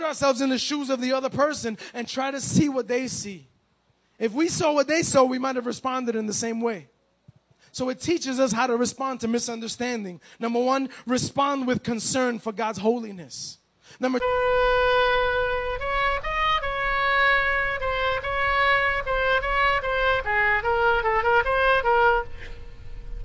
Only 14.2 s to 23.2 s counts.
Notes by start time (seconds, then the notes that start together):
14.20 B4
15.79 C#5
16.23 D#5
16.61 C#5
17.80 C5
18.22 C#5
19.05 C5
19.41 C#5
19.82 C5
20.25 G#4
20.63 A#4
21.03 A4
21.23 A#4
21.44 C5
21.83 A#4